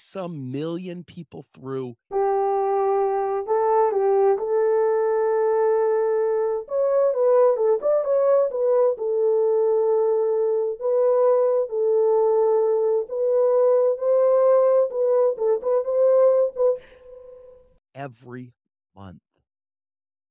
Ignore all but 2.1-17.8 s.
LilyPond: \new Staff \with { instrumentName = "horn" } { \time 4/4 \tempo 4 = 131 g'2. a'4 | g'4 a'2.~ | a'2 cis''4 b'4 | a'8 d''8 cis''4 b'4 a'4~ |
a'2. b'4~ | b'4 a'2. | b'2 c''2 | b'4 a'8 b'8 c''4. b'8 | }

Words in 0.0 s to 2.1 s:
some million people through